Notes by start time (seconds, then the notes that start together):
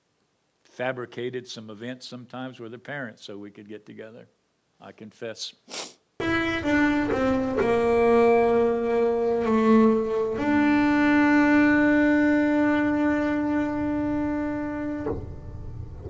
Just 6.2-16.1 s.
6.20 E4
6.63 D4
7.11 C4
7.60 A#3
9.45 A3
10.37 D4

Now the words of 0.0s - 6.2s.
fabricated some events sometimes with her parents so we could get together. I confess,